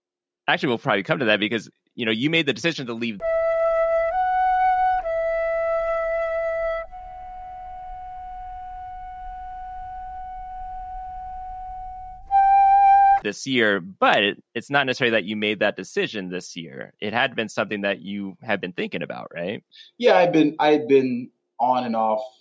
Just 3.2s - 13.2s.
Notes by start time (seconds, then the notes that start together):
3.20 E5
4.10 F#5
5.02 E5
6.83 F#5
12.29 G5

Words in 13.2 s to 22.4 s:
this year, but it, it's not necessarily that you made that decision this year. It had been something that you had been thinking about, right? Yeah, I've been I've been on and off